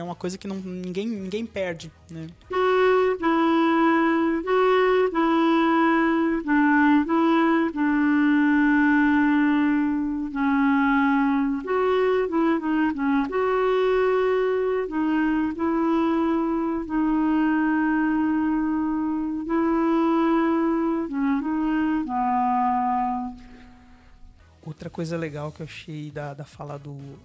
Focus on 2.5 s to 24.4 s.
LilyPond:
\new Staff \with { instrumentName = "clarinet" } { \time 4/4 \tempo 4 = 92 fis'4 e'2 fis'4 | e'2 d'4 e'4 | d'1 | cis'2 fis'4 e'8 dis'8 |
cis'8 fis'2~ fis'8 dis'4 | e'2 dis'2~ | dis'2 e'2~ | e'8 cis'8 dis'4 b2 | }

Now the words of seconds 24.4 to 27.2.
Outra coisa legal que eu achei da, da fala do,